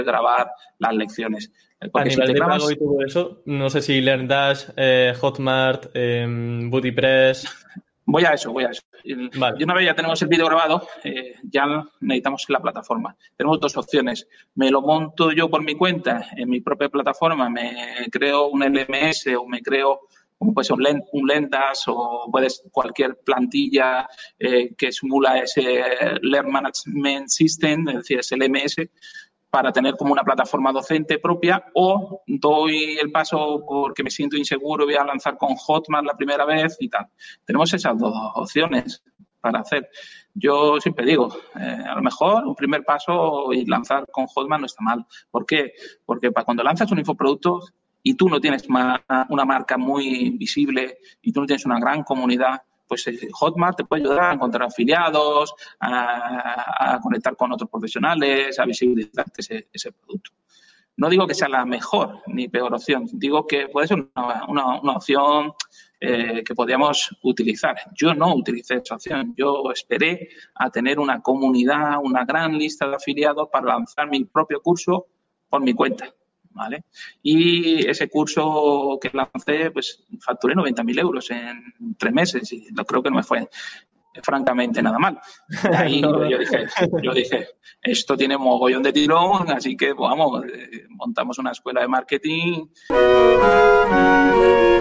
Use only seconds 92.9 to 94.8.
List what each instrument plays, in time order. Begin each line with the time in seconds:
92.90 double bass B3, viola F#4, flute B4, clarinet D#5
93.15 double bass A#3
93.40 double bass G#3, viola G#4, clarinet F5
93.84 double bass F#3, flute A#4, clarinet F#5
93.90 viola C#4
94.32 double bass A#3, viola F#4
94.39 clarinet C#5
94.58 viola F4